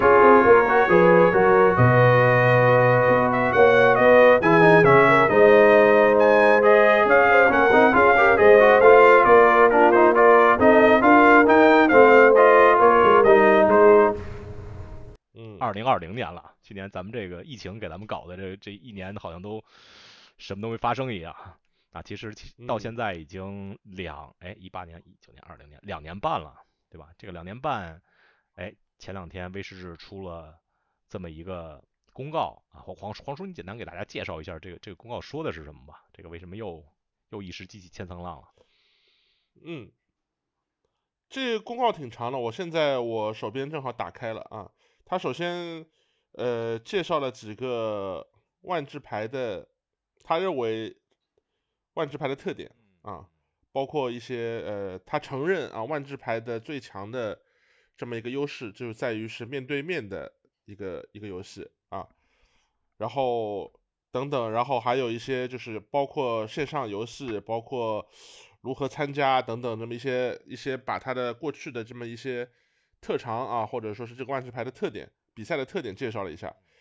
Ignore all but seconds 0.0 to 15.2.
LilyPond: <<
  \new Staff \with { instrumentName = "trumpet" } { \time 4/4 \tempo 4 = 136 cis''1 | dis''2.~ dis''8 e''8 | fis''4 dis''4 gis''4 e''4 | dis''2 gis''4 dis''4 |
f''4 fis''4 f''4 dis''4 | f''4 d''4 ais'8 c''8 d''4 | dis''4 f''4 g''4 f''4 | dis''4 cis''4 dis''4 c''4 | }
  \new Staff \with { instrumentName = "horn" } { \time 4/4 gis'4 ais'4 b'4 ais'4 | b'1 | cis''4 b'4 gis'4. ais'8 | c''1 |
cis''8 c''8 ais'4 gis'8 ais'8 c''4~ | c''4 ais'4 f'4 ais'4 | a'4 ais'2 c''4~ | c''4 ais'2 gis'4 | }
  \new Staff \with { instrumentName = "trombone" } { \time 4/4 f'4. fis'8 gis'4 fis'4~ | fis'1~ | fis'2 e'8 dis'8 cis'4 | dis'2. gis'4~ |
gis'4 cis'8 dis'8 f'8 g'8 gis'8 fis'8 | f'2 d'8 dis'8 f'4 | dis'4 f'4 dis'4 c'4 | f'2 dis'2 | }
  \new Staff \with { instrumentName = "tuba" } { \time 4/4 cis'8 c'8 ais4 f4 fis4 | b,2. b4 | ais4 b4 e4 cis4 | gis1 |
cis'4 ais8 c'8 cis'4 gis4 | a4 ais2. | c'4 d'4 dis'4 a4~ | a4 ais8 gis8 g4 gis4 | }
>>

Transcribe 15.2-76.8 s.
嗯，二零二零年了，去年咱们这个疫情给咱们搞的这这一年好像都什么都没发生一样啊！其实到现在已经两哎一八年、一九年、二零年两年半了，对吧？这个两年半，哎，前两天威士忌出了这么一个公告啊，黄黄黄叔，你简单给大家介绍一下这个这个公告说的是什么吧？这个为什么又又一时激起千层浪了？嗯，这个公告挺长的，我现在我手边正好打开了啊。他首先，呃，介绍了几个万智牌的，他认为万智牌的特点啊，包括一些呃，他承认啊，万智牌的最强的这么一个优势，就在于是面对面的一个一个游戏啊，然后等等，然后还有一些就是包括线上游戏，包括如何参加等等这么一些一些把他的过去的这么一些特长啊，或者说是这个万智牌的特点、比赛的特点介绍了一下。